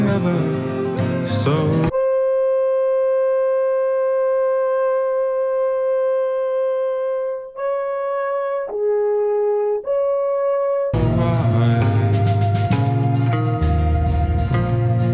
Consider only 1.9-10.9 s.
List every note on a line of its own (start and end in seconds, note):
1.90 7.55 C5
7.55 8.68 C#5
8.69 9.82 G#4
9.83 10.94 C#5